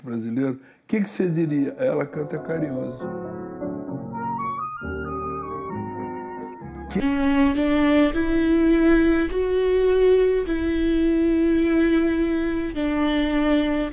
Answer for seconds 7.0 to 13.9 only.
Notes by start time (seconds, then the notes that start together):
7.00 C#4
7.55 D4
8.13 E4
9.30 F#4
10.46 E4
12.74 D4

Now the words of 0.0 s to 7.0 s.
brasileiro, o que, que você diria? Ela canta carinhoso. Que